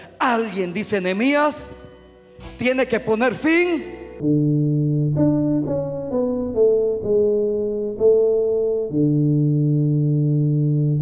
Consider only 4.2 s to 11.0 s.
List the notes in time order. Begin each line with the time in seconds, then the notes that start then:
4.20 D3
5.16 D4
5.66 C#4
6.10 B3
6.54 A3
7.03 G#3
7.98 A3
8.90 D3